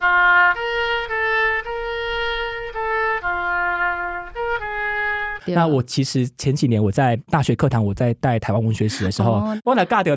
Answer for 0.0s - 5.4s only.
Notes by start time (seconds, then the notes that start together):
0.00 F4
0.54 A#4
1.09 A4
1.64 A#4
2.74 A4
3.21 F4
4.35 A#4
4.59 G#4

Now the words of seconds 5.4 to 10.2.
那我其实前几年我在大学课堂我在带台湾文学史的时候，